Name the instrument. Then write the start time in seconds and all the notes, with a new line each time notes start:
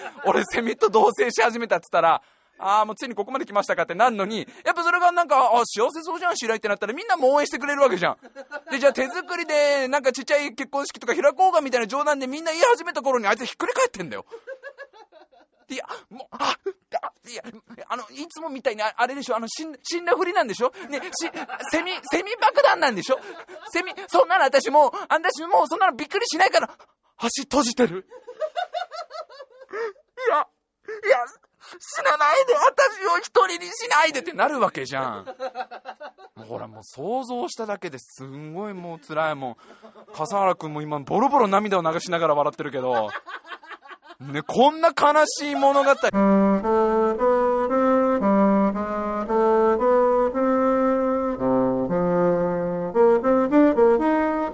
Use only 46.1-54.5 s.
bassoon
46.12 G3
46.61 A3
47.17 B3
47.69 C4
48.20 G3
48.73 G#3
49.27 A3
49.77 B3
50.33 C4
51.37 C3
51.88 F3
52.93 A#3
53.22 C4
53.49 D4
53.75 A#3
53.98 D#4